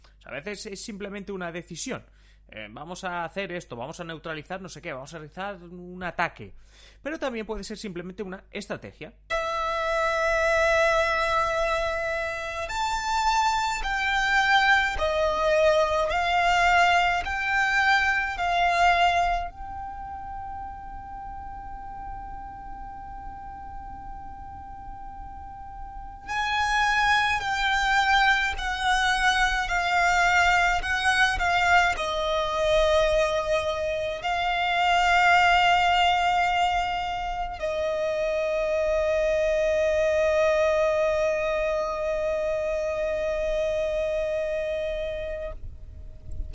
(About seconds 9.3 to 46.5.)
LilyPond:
\new Staff \with { instrumentName = "violin" } { \time 4/4 \tempo 4 = 53 e''2. a''4 | g''4 dis''4 f''4 g''4 | f''4 g''2.~ | g''2. gis''4 |
g''4 fis''4 f''4 fis''8 f''8 | dis''2 f''2~ | f''4 dis''2.~ | dis''1 | }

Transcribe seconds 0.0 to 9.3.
a veces es simplemente una decisión. Eh, vamos a hacer esto, vamos a neutralizar no sé qué, vamos a realizar un ataque. Pero también puede ser simplemente una estrategia.